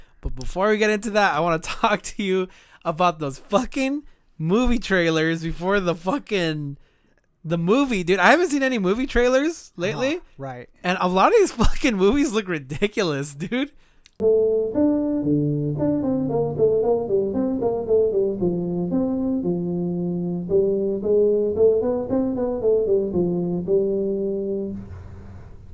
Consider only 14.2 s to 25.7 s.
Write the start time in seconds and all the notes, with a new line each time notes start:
14.20 A3
14.74 D4
15.22 D3
15.78 D4
16.02 C4
16.29 A#3
16.57 A3
16.83 A#3
17.08 G3
17.33 C4
17.61 A#3
17.87 A3
18.12 G3
18.40 F3
18.91 C4
19.43 F3
20.49 G3
21.02 G#3
21.56 A3
21.81 B3
22.09 C4
22.35 B3
22.61 A3
22.86 G3
23.13 F3
23.66 G3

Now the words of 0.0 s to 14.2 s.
But before we get into that, I want to talk to you about those fucking movie trailers before the fucking the movie, dude. I haven't seen any movie trailers lately, Uh-huh, right. and a lot of these fucking movies look ridiculous, dude.